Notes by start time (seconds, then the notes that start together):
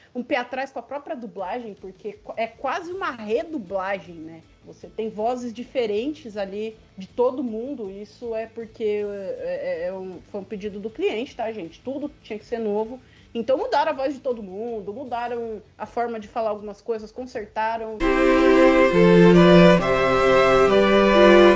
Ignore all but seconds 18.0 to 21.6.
18.00 C4 E4 G4 C5
18.88 F3 F4 A4
19.33 B4 D5
19.78 C3 G4 C5 E5
20.66 G3 B4 D5
21.14 F4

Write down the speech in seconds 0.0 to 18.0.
um, pé atrás com a própria dublagem, porque é quase uma redublagem, né? Você tem vozes diferentes ali de todo mundo. Isso é porque é, é, é um, foi um pedido do cliente, tá, gente? Tudo tinha que ser novo. Então mudaram a voz de todo mundo, mudaram a forma de falar algumas coisas, consertaram,